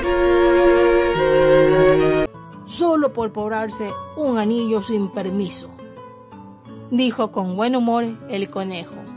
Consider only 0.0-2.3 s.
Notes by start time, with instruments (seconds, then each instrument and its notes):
0.00 cello A#3, viola F4, violin A#4 C#5
1.14 cello D#3, viola F#4, violin C5
1.69 violin C#5
1.99 violin D#5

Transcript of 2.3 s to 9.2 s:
solo por cobrarse un anillo sin permiso. Dijo con buen humor el conejo.